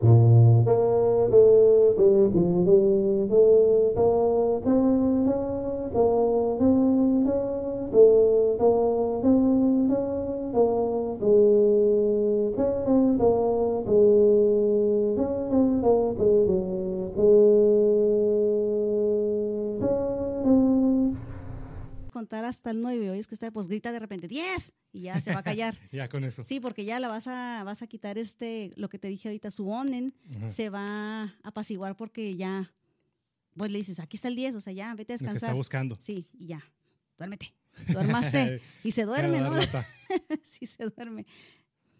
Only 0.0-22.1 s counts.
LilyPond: \new Staff \with { instrumentName = "tuba" } { \time 4/4 \tempo 4 = 91 ais,4 ais4 a4 g8 f8 | g4 a4 ais4 c'4 | cis'4 ais4 c'4 cis'4 | a4 ais4 c'4 cis'4 |
ais4 gis2 cis'8 c'8 | ais4 gis2 cis'8 c'8 | ais8 gis8 fis4 gis2~ | gis2 cis'4 c'4 | }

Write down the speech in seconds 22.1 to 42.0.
contar hasta el 9 y oyes que está, pues grita de repente, ¡10! Y ya se va a callar. ya con eso. Sí, porque ya la vas a, vas a quitar este, lo que te dije ahorita, su onen, se va a apaciguar porque ya, pues le dices, aquí está el 10, o sea, ya, vete a descansar. Lo que está buscando. Sí, y ya, duérmete. Duérmase. y se duerme, ¿no? sí, se duerme.